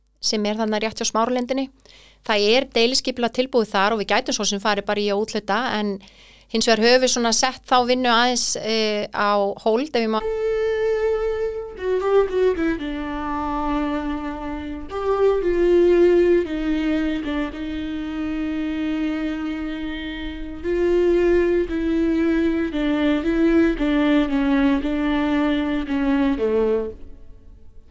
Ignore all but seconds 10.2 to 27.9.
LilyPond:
\new Staff \with { instrumentName = "viola" } { \time 4/4 \tempo 4 = 115 a'2. fis'8 g'8 | fis'8 e'8 d'2.~ | d'4 g'4 f'2 | dis'4. d'8 dis'2~ |
dis'1 | f'2 e'2 | d'4 e'4 d'4 cis'4 | d'2 cis'4 a4 | }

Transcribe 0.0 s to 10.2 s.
sem er þannig rétt hjá smárlendinni það er deiliskeipila tilbúið þar og við gætum svo sem fari bara í að útluta en Hins vegar höfum við svona sett þá vinnu aðeins e, á hold ef við má